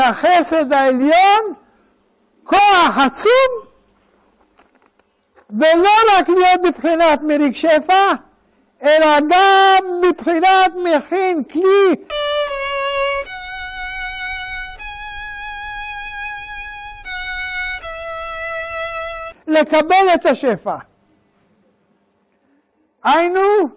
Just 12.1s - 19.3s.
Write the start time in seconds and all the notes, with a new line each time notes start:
12.10 D5
12.48 C#5
13.25 F#5
14.79 G#5
17.04 F#5
17.82 E5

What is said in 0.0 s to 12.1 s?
החסד העליון כוח עצום ולא רק להיות בבחינת מריק שפע, אלא גם מבחינת מכין כלי